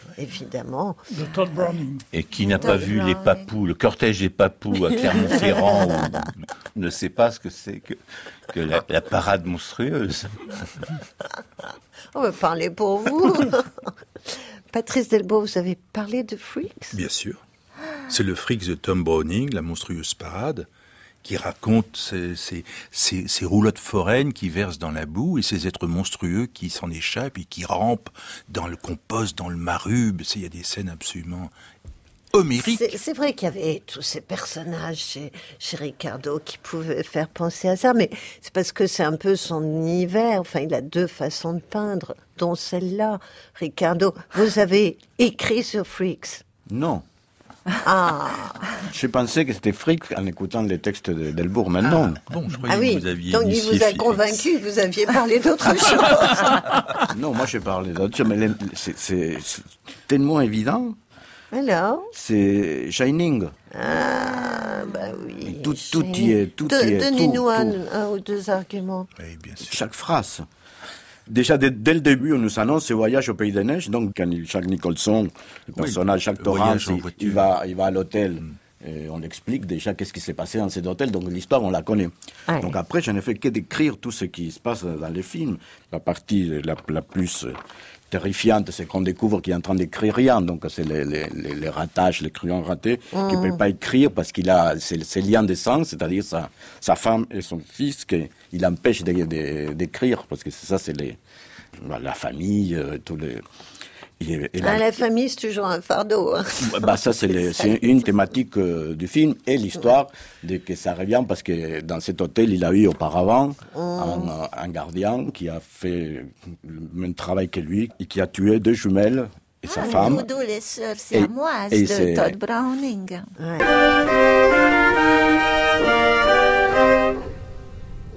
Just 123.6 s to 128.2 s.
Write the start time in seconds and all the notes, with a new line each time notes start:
123.60 B3 D4 D5 G5
124.05 C4 G4 C5 D#5
124.50 D4 F4 F5
124.70 A#4
124.93 D#4 G5
125.38 A#4 D#5
125.83 A#3 D5 F5
126.26 B3 G4 G5
126.72 C4 C5 D#5